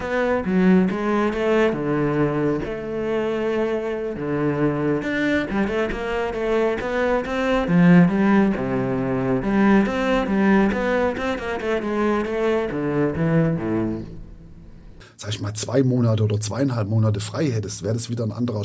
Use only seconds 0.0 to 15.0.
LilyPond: \new Staff \with { instrumentName = "cello" } { \time 4/4 \tempo 4 = 137 b4 fis4 gis4 a4 | d2 a2~ | a4. d2 d'8~ | d'8 g8 a8 ais4 a4 b8~ |
b8 c'4 f4 g4 c8~ | c4. g4 c'4 g8~ | g8 b4 c'8 ais8 a8 gis4 | a4 d4 e4 a,4 | }